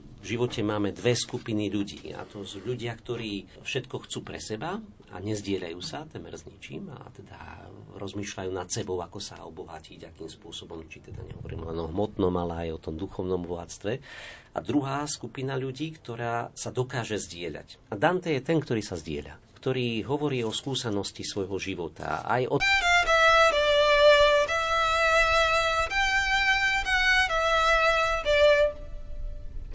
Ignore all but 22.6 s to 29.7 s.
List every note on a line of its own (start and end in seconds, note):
22.60 22.81 G5
22.81 23.05 F5
23.06 23.51 E5
23.51 24.46 D5
24.47 25.89 E5
25.89 26.84 G5
26.85 27.29 F#5
27.29 28.23 E5
28.25 28.72 D5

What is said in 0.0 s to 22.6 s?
v živote máme dve skupiny ľudí. A to sú ľudia, ktorí všetko chcú pre seba a nezdieľajú sa temer s ničím a teda rozmýšľajú nad sebou, ako sa obohatiť, akým spôsobom, či teda nehovorím len o hmotnom, ale aj o tom duchovnom bohatstve. A druhá skupina ľudí, ktorá sa dokáže zdieľať. A Dante je ten, ktorý sa zdieľa ktorý hovorí o skúsenosti svojho života, aj o